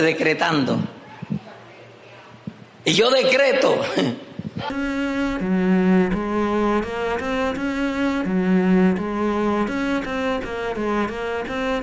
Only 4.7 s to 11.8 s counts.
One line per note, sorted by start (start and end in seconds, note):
4.70 5.40 C#4
5.40 6.11 F#3
6.13 6.83 G#3
6.83 7.19 A#3
7.19 7.55 C4
7.55 8.25 C#4
8.25 8.96 F#3
8.97 9.67 G#3
9.67 10.03 C#4
10.05 10.40 C4
10.44 10.76 A#3
10.76 11.09 G#3
11.09 11.44 A#3
11.48 11.83 C4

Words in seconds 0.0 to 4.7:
decretando. Y yo decreto.